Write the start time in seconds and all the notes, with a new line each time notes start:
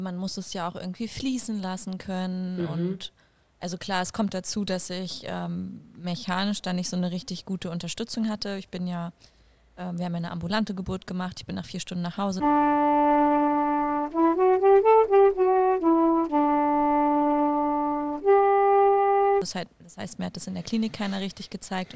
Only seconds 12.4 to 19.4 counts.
12.40 D4
14.11 E4
14.35 F#4
14.58 G4
14.81 A4
15.07 G4
15.33 F#4
15.78 E4
16.27 D4
18.21 G4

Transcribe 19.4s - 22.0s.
Das heißt, das heißt, mir hat das in der Klinik keiner richtig gezeigt.